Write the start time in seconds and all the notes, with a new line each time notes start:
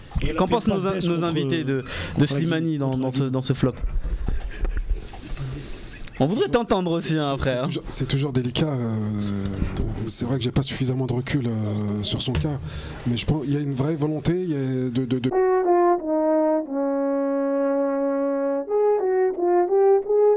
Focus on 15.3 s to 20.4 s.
15.31 F#4
15.64 F4
15.98 D#4
16.65 C#4
18.67 G#4
18.99 F#4
19.37 F4
19.68 G4
20.05 G#4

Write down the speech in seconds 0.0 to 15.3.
Qu'en pensent nos, invités de, la Slimani dans, ce, Guinée. dans ce flop On voudrait t'entendre aussi, hein, C'est- après. c'est hein. toujours- délicat. euh, c'est vrai que j'ai pas suffisamment de recul euh, sur son cas, mais je pense il y a une vraie volonté il y a de, de- de